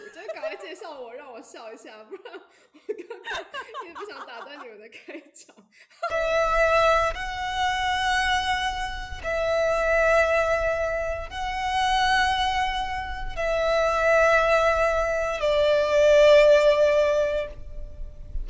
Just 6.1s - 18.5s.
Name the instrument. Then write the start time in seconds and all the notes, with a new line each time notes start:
violin
6.10 E5
7.14 F#5
9.23 E5
11.29 F#5
13.36 E5
15.40 D5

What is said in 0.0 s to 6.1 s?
就是赶快介绍我，让我笑一下，不然我刚刚也不想打断你们的开场，